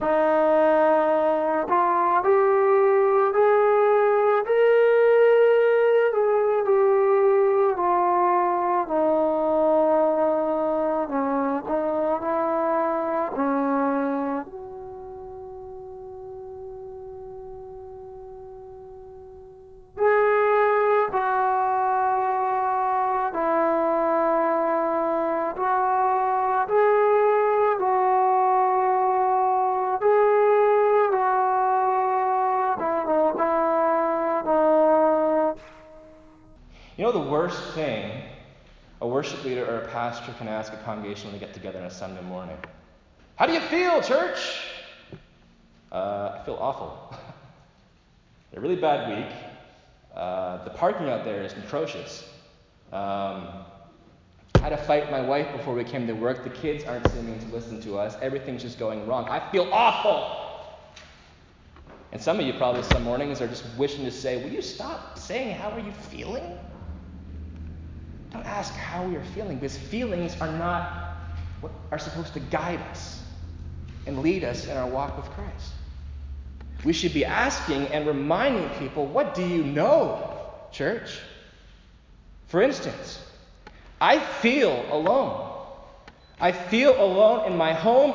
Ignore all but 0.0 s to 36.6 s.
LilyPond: \new Staff \with { instrumentName = "trombone" } { \time 4/4 \tempo 4 = 54 dis'4. f'8 g'4 gis'4 | ais'4. gis'8 g'4 f'4 | dis'2 cis'8 dis'8 e'4 | cis'4 fis'2.~ |
fis'2 gis'4 fis'4~ | fis'4 e'2 fis'4 | gis'4 fis'2 gis'4 | fis'4. e'16 dis'16 e'4 dis'4 | }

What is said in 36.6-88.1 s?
You know, the worst thing a worship leader or a pastor can ask a congregation when they get together on a Sunday morning How do you feel, church? Uh, I feel awful. a really bad week. Uh, the parking out there is atrocious. Um, had a fight with my wife before we came to work. The kids aren't seeming to listen to us. Everything's just going wrong. I feel awful. And some of you probably some mornings are just wishing to say, Will you stop saying how are you feeling? Don't ask how we are feeling, because feelings are not what are supposed to guide us and lead us in our walk with Christ. We should be asking and reminding people, What do you know, church? For instance, I feel alone. I feel alone in my home.